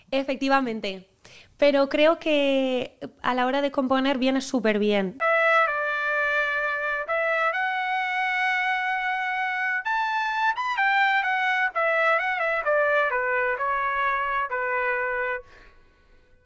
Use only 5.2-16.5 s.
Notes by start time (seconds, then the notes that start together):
5.20 E5
5.67 D5
7.07 E5
7.52 F#5
9.84 A5
10.56 B5
10.77 G5
11.23 F#5
11.74 E5
12.19 F#5
12.39 E5
12.64 D5
13.10 B4
13.58 C#5
14.49 B4